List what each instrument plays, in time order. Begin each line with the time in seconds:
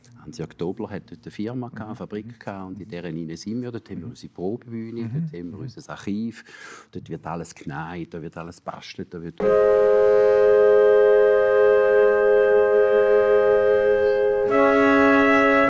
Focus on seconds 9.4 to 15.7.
9.40 double bass G#3, horn G#4, clarinet C5, trumpet D#5
14.48 double bass C#4, clarinet C#5, trumpet E5